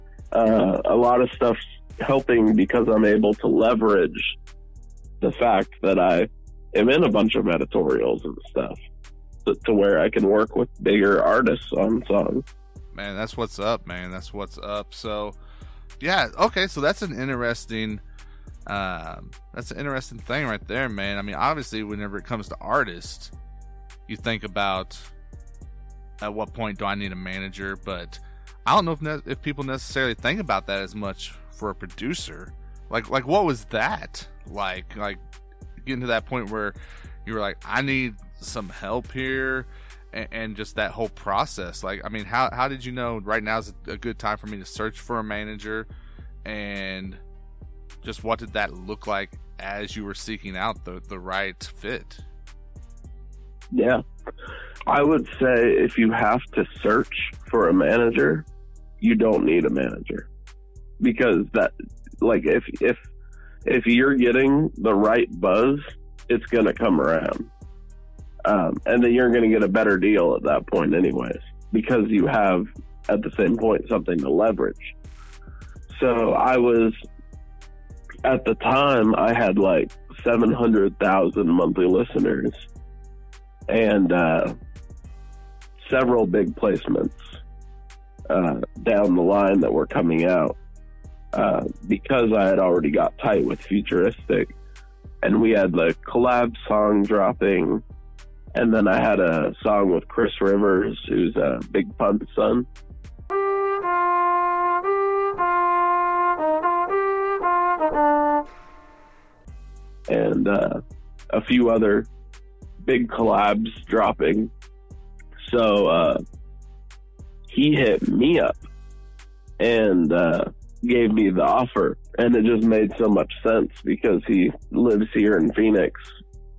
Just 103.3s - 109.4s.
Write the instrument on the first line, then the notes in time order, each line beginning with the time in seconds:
trombone
103.30 G4
103.82 F4
104.83 G4
105.37 F4
106.37 D#4
106.62 F4
106.89 G4
107.42 F4
107.78 D#4
107.93 D4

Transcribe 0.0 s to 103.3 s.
uh, a lot of stuff helping because I'm able to leverage the fact that I am in a bunch of editorials and stuff to, to where I can work with bigger artists on songs. Man, that's what's up, man. That's what's up. So, yeah, okay, so that's an interesting um, that's an interesting thing right there, man. I mean, obviously, whenever it comes to artists, you think about at what point do I need a manager, but I don't know if ne- if people necessarily think about that as much for a producer. Like, like what was that like? Like getting to that point where you were like, I need some help here, and, and just that whole process. Like, I mean, how how did you know right now is a good time for me to search for a manager, and just what did that look like as you were seeking out the, the right fit? Yeah. I would say if you have to search for a manager, you don't need a manager. Because that like if if if you're getting the right buzz, it's going to come around. Um, and then you're going to get a better deal at that point anyways because you have at the same point something to leverage. So I was at the time I had like 700,000 monthly listeners and uh, several big placements uh, down the line that were coming out uh, because I had already got tight with Futuristic and we had the collab song dropping and then I had a song with Chris Rivers who's a Big Pun son